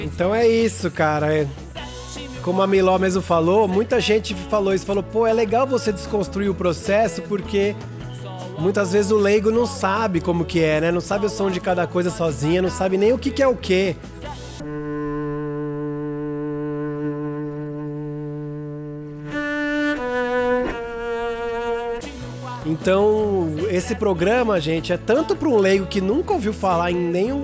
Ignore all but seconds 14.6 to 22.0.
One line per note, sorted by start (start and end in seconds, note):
14.60 19.31 D3
19.31 19.97 D4
19.97 20.64 B3
20.70 22.01 A#3